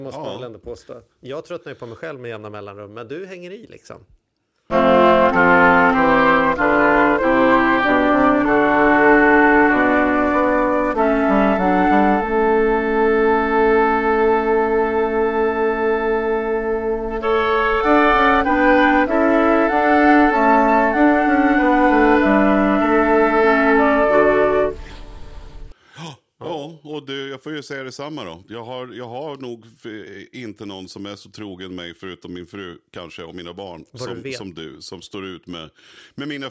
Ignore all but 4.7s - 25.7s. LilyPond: <<
  \new Staff \with { instrumentName = "flute" } { \time 4/4 \tempo 4 = 96 f'4 a'4 c''4 b'4 | c''4 d''4 a'2 | d''2 e''4 fis''4 | e''1~ |
e''1~ | e''4 fis''4 g''4 e''4 | fis''4 a''4 fis''2 | e''2~ e''8 d''4. | }
  \new Staff \with { instrumentName = "oboe" } { \time 4/4 c'4 f'4 g'4 f'4 | g'2 fis'2~ | fis'2 a'2~ | a'1~ |
a'1 | cis''4 d''4 b'4 a'4~ | a'2. b'4~ | b'4 a'2. | }
  \new Staff \with { instrumentName = "clarinet" } { \time 4/4 a4 c'2 d'4 | e'4 d'2.~ | d'2 cis'4 d'4 | cis'1~ |
cis'1 | a'2 d'4 e'4 | d'4 a4 d'2~ | d'2 cis'4 fis'4 | }
  \new Staff \with { instrumentName = "bassoon" } { \time 4/4 f,4 f4 e4 d4 | c4 b,8 c8 d2 | b,4 b4 a8 g8 fis8 g8 | a1~ |
a1~ | a4 d'8 cis'8 b4 cis'4 | d'4 cis'4 d'8 cis'8 b8 a8 | g4 a2 d4 | }
>>